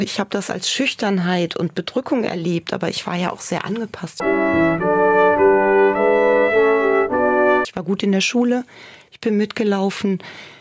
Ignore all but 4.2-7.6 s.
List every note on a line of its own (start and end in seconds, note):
4.20 4.51 G3
4.20 4.78 C#4
4.20 4.79 E4
4.20 4.78 E5
4.52 4.78 E3
4.78 5.36 F#3
4.78 6.51 D4
4.78 5.36 A4
4.78 5.37 D5
5.36 5.95 G3
5.36 5.94 G4
5.36 5.94 B4
5.94 6.50 G#3
5.94 6.52 B4
5.94 7.09 E5
6.50 7.08 A3
6.50 7.07 C#4
6.50 6.80 A4
6.80 7.09 G4
7.07 7.65 B3
7.07 7.65 D4
7.07 7.65 F#4
7.07 7.65 D5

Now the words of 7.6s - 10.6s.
Ich war gut in der Schule, ich bin mitgelaufen.